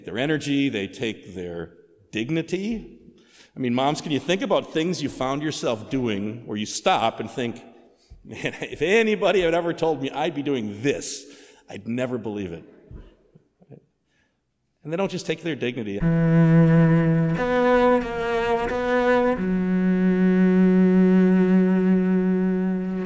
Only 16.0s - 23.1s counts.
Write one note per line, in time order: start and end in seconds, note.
16.00 17.35 E3
17.37 18.01 B3
18.01 18.69 A#3
18.69 19.36 B3
19.37 23.05 F#3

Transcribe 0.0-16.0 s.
their energy, they take their dignity. I mean, moms, can you think about things you found yourself doing where you stop and think, man, if anybody had ever told me I'd be doing this, I'd never believe it. And they don't just take their dignity.